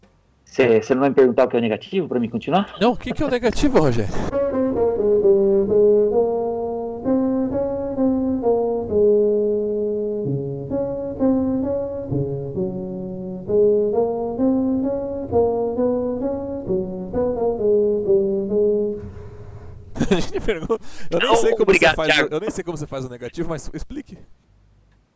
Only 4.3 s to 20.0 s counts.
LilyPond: \new Staff \with { instrumentName = "tuba" } { \time 4/4 \tempo 4 = 131 cis'8 c'8 ais8 gis8 g4 gis4 | ais2 c'4 cis'4 | c'4 ais4 gis2~ | gis4 cis4 cis'4 c'4 |
cis'4 cis4 fis2 | gis4 ais4 c'4 cis'4 | ais4 b4 cis'4 fis4 | b8 ais8 gis4 g4 gis4 | }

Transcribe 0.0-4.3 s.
Você não vai me perguntar o que é o negativo para mim continuar? Não, o que, que é o negativo, Rogério?